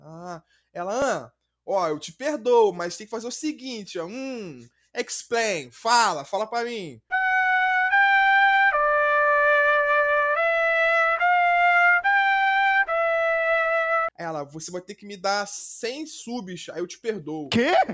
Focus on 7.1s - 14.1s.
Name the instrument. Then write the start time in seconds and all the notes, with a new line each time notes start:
trumpet
7.10 F#5
7.90 G5
8.72 D5
10.35 E5
11.19 F5
12.03 G5
12.87 E5